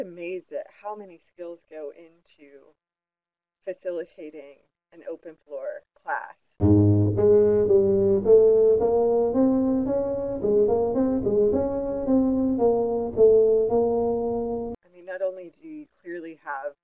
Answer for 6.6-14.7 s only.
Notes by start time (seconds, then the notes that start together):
6.60 G#2
7.16 G#3
7.67 G3
8.24 A3
8.80 A#3
9.33 C4
9.86 C#4
10.42 G#3
10.68 A#3
10.94 C4
11.24 G#3
11.52 C#4
12.06 C4
12.58 A#3
13.16 A3
13.69 A#3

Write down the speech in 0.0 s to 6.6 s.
amazed at how many skills go into facilitating an open floor class.